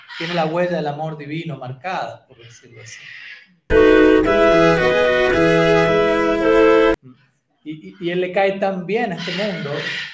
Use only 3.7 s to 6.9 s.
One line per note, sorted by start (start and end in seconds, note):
3.70 4.23 A3
3.70 4.24 D#4
3.70 4.25 F#4
3.70 4.22 B4
4.24 4.50 G#3
4.24 4.51 E4
4.24 6.39 B4
4.24 4.78 E5
4.50 4.77 E3
4.50 4.77 G#4
4.77 5.33 B3
4.77 4.91 F#4
4.77 5.32 D#5
4.91 5.05 G#4
5.05 5.32 F#4
5.32 5.87 E3
5.32 5.86 G#4
5.32 6.40 E5
5.86 6.41 G#3
5.86 6.94 E4
6.39 6.94 A3
6.39 6.93 A4
6.39 6.94 C5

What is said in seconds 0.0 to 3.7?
tiene la huella del amor divino marcada, por decirlo así.